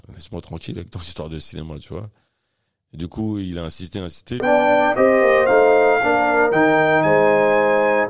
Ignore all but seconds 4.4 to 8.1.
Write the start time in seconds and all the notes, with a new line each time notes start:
4.40 B3 D4 D5 G5
4.95 C4 G4 C5 D#5
5.22 A#3
5.46 A3 D#4 F5
6.00 A#3 D4 A#4
6.51 D#3 D#4 G5
7.02 G#3 C5 G#5